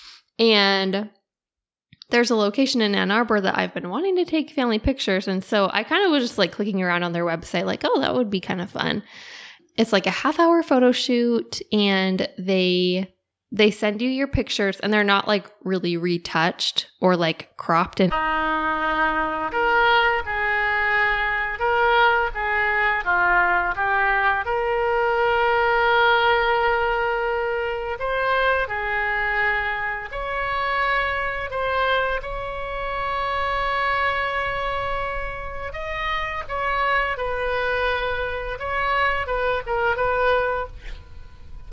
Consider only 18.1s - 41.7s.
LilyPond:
\new Staff \with { instrumentName = "oboe" } { \time 4/4 \tempo 4 = 85 dis'2 ais'4 gis'4~ | gis'4 ais'4 gis'4 f'4 | g'4 ais'2.~ | ais'2 c''4 gis'4~ |
gis'4 cis''2 c''4 | cis''1~ | cis''4 dis''4 cis''4 b'4~ | b'4 cis''4 b'8 ais'8 b'4 | }